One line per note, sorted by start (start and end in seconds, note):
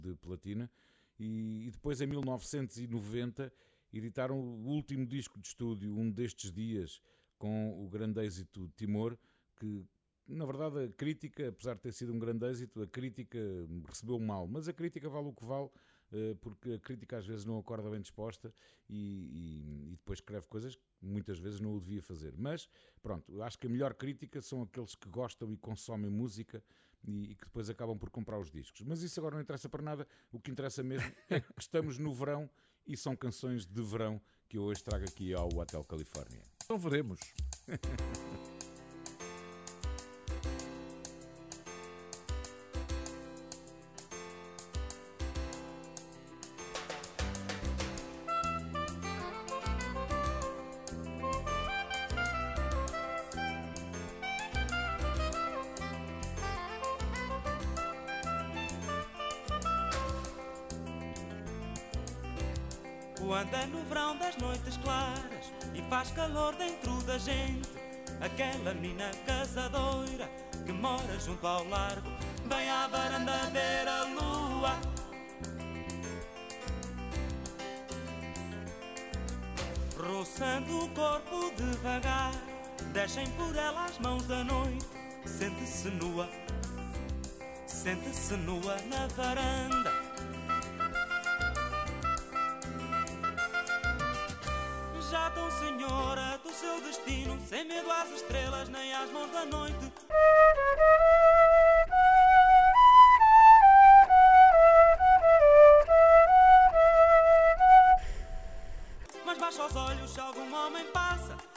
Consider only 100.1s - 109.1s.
100.10 100.54 D#5
100.54 100.76 C#5
100.77 100.97 D#5
100.97 101.85 E5
101.89 102.73 F#5
102.73 103.17 B5
103.19 103.61 A5
103.61 104.05 G5
104.07 104.51 F#5
104.51 104.95 E5
104.97 105.19 F#5
105.20 105.39 E5
105.39 105.83 D5
105.87 106.26 E5
106.26 106.70 F#5
106.71 107.56 E5
107.56 108.00 F#5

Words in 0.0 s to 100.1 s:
de platina, e, e depois em 1990 editaram o último disco de estúdio, um destes dias, com o grande êxito Timor, que na verdade a crítica, apesar de ter sido um grande êxito, a crítica recebeu mal, mas a crítica vale o que vale, eh, porque a crítica às vezes não acorda bem disposta e, e, e, depois escreve coisas que muitas vezes não o devia fazer. Mas pronto, acho que a melhor crítica são aqueles que gostam e consomem música e, e, que depois acabam por comprar os discos. Mas isso agora não interessa para nada. O que interessa mesmo é que estamos no verão e são canções de verão que eu hoje trago aqui ao Hotel Califórnia. Então veremos. Aquela menina casadoira que mora junto ao largo, vem à varanda ver a lua. Roçando o corpo devagar, deixem por ela as mãos da noite. Sente-se nua, sente-se nua na varanda. já tão senhora seu destino, sem medo às estrelas nem às mãos da noite.